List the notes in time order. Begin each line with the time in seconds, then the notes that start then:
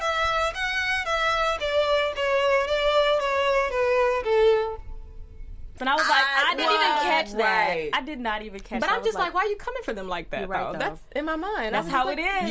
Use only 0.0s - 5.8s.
0.00 E5
0.54 F#5
1.05 E5
1.60 D5
2.16 C#5
2.67 D5
3.19 C#5
3.70 B4
4.23 A4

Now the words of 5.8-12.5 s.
And I was like, I I, didn't even catch that. right. I did not even catch But that. I'm just like, why are you coming for them like that? You're right, though? though. That's in my mind. That's I'm how like, it is.